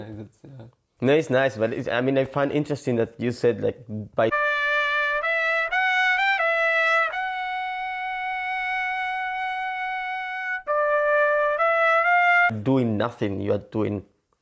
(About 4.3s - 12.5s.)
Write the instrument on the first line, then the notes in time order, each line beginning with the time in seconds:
trumpet
4.31 D5
5.22 E5
5.71 F#5
6.18 G5
6.38 E5
7.11 F#5
10.66 D5
11.57 E5
12.03 F5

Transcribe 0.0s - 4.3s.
like that. Yeah. No, it's nice, but it's, I mean, I find interesting that you said like by